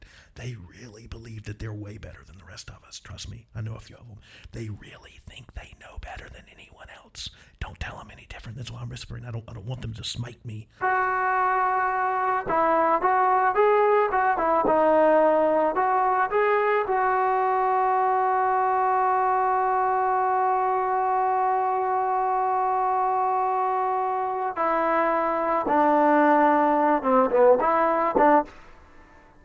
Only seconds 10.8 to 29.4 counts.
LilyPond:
\new Staff \with { instrumentName = "trombone" } { \time 4/4 \tempo 4 = 109 fis'2. e'4 | fis'4 gis'4 fis'8 e'8 dis'4~ | dis'4 fis'4 gis'4 fis'4~ | fis'1~ |
fis'1~ | fis'1~ | fis'4 e'2 d'4~ | d'4. c'8 b8 e'4 d'8 | }